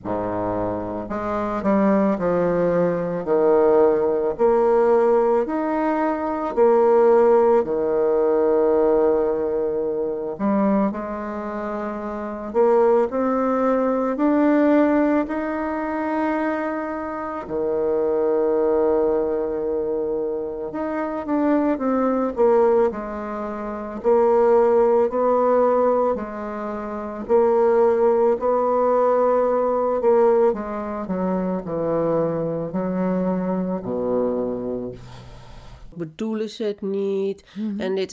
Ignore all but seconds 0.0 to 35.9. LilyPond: \new Staff \with { instrumentName = "bassoon" } { \time 4/4 \tempo 4 = 55 gis,4 gis8 g8 f4 dis4 | ais4 dis'4 ais4 dis4~ | dis4. g8 gis4. ais8 | c'4 d'4 dis'2 |
dis2. dis'8 d'8 | c'8 ais8 gis4 ais4 b4 | gis4 ais4 b4. ais8 | gis8 fis8 e4 fis4 b,4 | }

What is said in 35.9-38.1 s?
bedoelen ze het niet Mhm. en dit